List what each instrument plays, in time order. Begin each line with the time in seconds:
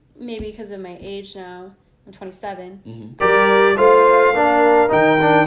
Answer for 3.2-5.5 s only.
3.20 tuba G3, trombone G4, horn A#4, trumpet D5
3.77 tuba A3, trombone F4, horn C5, trumpet F5
4.34 tuba A#3, trombone D4, horn A#4
4.89 tuba D#3, trombone D#4, trumpet G5
5.21 trombone D4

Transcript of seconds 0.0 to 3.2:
maybe because of my age now I'm 27 Mhm.